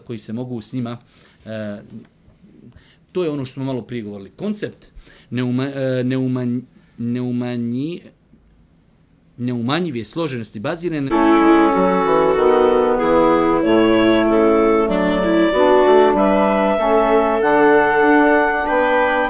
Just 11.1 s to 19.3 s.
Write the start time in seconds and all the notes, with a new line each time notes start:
11.10 A3 C#4 E4 A4
11.40 G#3
11.72 F#3 F#4
12.05 E3
12.35 D#3 B3
12.97 E3 E4 G#4
13.60 A2 A3 C#5
14.28 C#3 A4
14.88 F#3 D4 D5
15.24 E4
15.52 B3 D4 F#4
15.86 A3
16.13 G3 B4 E5
16.77 A3 C#4 A4
17.40 D3 D4 F#5
18.02 D4
18.66 B3 B4 G5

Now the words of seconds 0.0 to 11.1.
koji se mogu s njima e, to je ono što smo malo prije govorili. Koncept neuma, e, neumanj, neumanji neumanjive složenosti bazirane